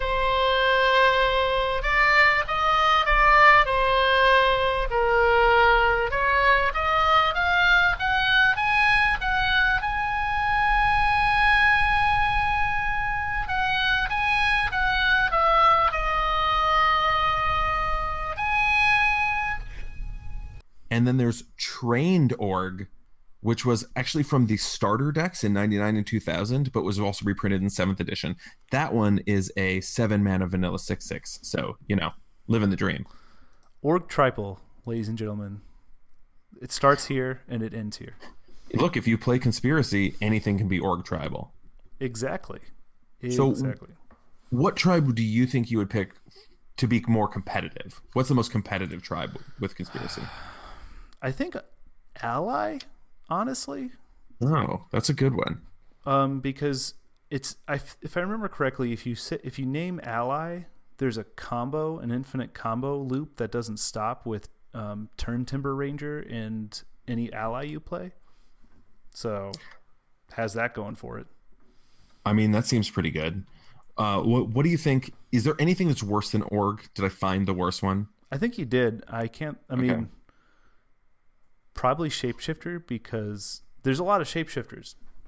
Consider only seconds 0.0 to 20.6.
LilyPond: \new Staff \with { instrumentName = "oboe" } { \time 4/4 \tempo 4 = 98 c''2. d''4 | dis''4 d''4 c''2 | ais'2 cis''4 dis''4 | f''4 fis''4 gis''4 fis''4 |
gis''1~ | gis''2 fis''4 gis''4 | fis''4 e''4 dis''2~ | dis''2 gis''2 | }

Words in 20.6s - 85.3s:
And then there's Trained Orgg, which was actually from the starter decks in 99 and 2000, but was also reprinted in 7th edition. That one is a 7 mana vanilla 6 6. So, you know, living the dream. Orgg Triple, ladies and gentlemen. It starts here and it ends here. Look, if you play conspiracy, anything can be Orgg tribal. Exactly. So exactly. What tribe do you think you would pick to be more competitive? What's the most competitive tribe with conspiracy? I think ally, honestly. Oh, that's a good one. Um, because it's I, if I remember correctly, if you sit, if you name ally, there's a combo, an infinite combo loop that doesn't stop with um, Turntimber Ranger and any ally you play. So has that going for it. I mean, that seems pretty good. Uh, what What do you think? Is there anything that's worse than Orgg? Did I find the worst one? I think you did. I can't. I okay. mean, probably Shapeshifter because there's a lot of shapeshifters.